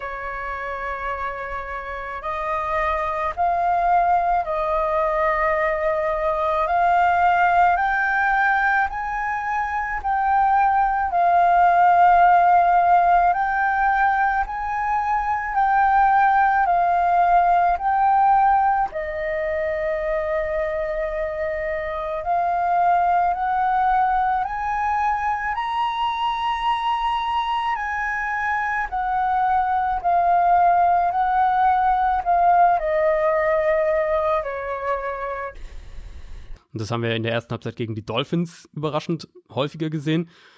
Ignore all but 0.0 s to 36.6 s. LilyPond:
\new Staff \with { instrumentName = "flute" } { \time 4/4 \tempo 4 = 54 cis''2 dis''4 f''4 | dis''2 f''4 g''4 | gis''4 g''4 f''2 | g''4 gis''4 g''4 f''4 |
g''4 dis''2. | f''4 fis''4 gis''4 ais''4~ | ais''4 gis''4 fis''4 f''4 | fis''4 f''8 dis''4. cis''4 | }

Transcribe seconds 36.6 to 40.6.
Und das haben wir in der ersten Halbzeit gegen die Dolphins überraschend häufiger gesehen.